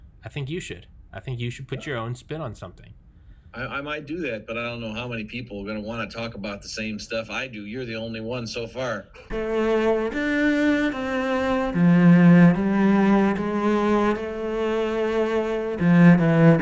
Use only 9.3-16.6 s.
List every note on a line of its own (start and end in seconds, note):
9.30 10.11 A3
10.13 10.92 D4
10.92 11.73 C4
11.74 12.54 F3
12.54 13.35 G3
13.36 14.16 G#3
14.16 15.78 A3
15.80 16.18 F3
16.18 16.59 E3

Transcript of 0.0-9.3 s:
I think you should. I think you should put your own spin on something. I, I might do that, but I don't know how many people are going to want to talk about the same stuff I do. You're the only one so far.